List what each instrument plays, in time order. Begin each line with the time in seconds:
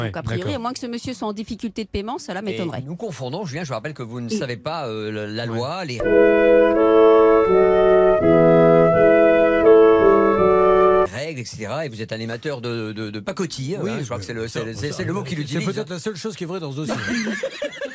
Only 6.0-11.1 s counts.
6.00 tuba G#3, horn E4, clarinet B4, flute B4
6.74 tuba A3, clarinet A4, flute C#5
7.44 tuba F#3, horn F#4, flute D#5
8.19 tuba E3, horn B3, clarinet G#4, flute E5
8.90 tuba G#3, horn E4, clarinet B4
9.62 tuba A3, clarinet A4, flute C#5
10.00 tuba G3
10.36 tuba F#3, horn F#4, flute D5